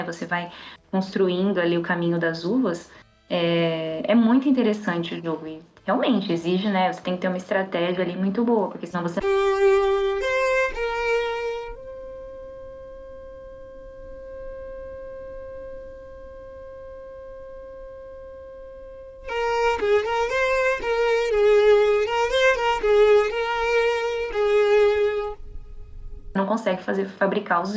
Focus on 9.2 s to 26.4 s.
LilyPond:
\new Staff \with { instrumentName = "violin" } { \time 4/4 \tempo 4 = 119 g'2 c''4 ais'4~ | ais'4 c''2.~ | c''1~ | c''1~ |
c''1 | ais'4 gis'8 ais'8 c''4 ais'4 | gis'4. ais'8 c''8 ais'8 gis'4 | ais'2 gis'2 | }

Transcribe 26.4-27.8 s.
não consegue fazer fabricar os